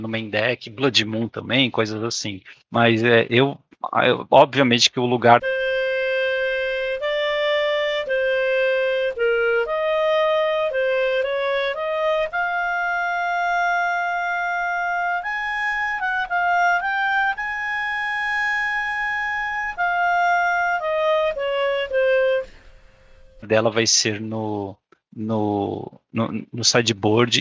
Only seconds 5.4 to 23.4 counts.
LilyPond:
\new Staff \with { instrumentName = "clarinet" } { \time 4/4 \tempo 4 = 113 c''2. d''4~ | d''4 c''2 ais'4 | dis''2 c''4 cis''4 | dis''4 f''2.~ |
f''2~ f''8 gis''4. | fis''8 f''4 g''4 gis''4.~ | gis''2. f''4~ | f''4 dis''4 cis''4 c''4 | }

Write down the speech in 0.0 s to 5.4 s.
no main deck, Blood Moon também, coisas assim. Mas é, eu, eu, obviamente que o lugar